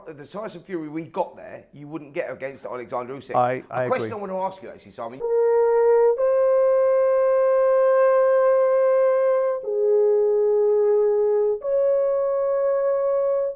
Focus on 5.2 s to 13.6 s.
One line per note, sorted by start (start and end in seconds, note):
5.20 6.17 A#4
6.17 9.61 C5
9.64 11.60 G#4
11.61 13.56 C#5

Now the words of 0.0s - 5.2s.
the Tyson Fury we got there, you wouldn't get against Alexander Usyk. I- I a question agree. I want to ask you, actually, Simon.